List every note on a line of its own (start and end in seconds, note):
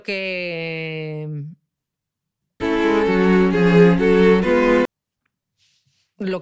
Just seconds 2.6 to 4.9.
2.60 2.83 A3
2.60 4.42 C#4
2.60 3.06 E4
2.60 3.50 A4
2.83 3.06 G#3
3.06 3.52 F#3
3.06 3.51 F#4
3.51 3.98 F3
3.51 3.97 G#4
3.98 4.44 F#3
3.98 4.41 F#4
3.98 4.42 A4
4.41 4.85 G#3
4.41 4.85 B3
4.41 4.85 F4
4.41 4.85 B4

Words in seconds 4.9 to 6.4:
Lo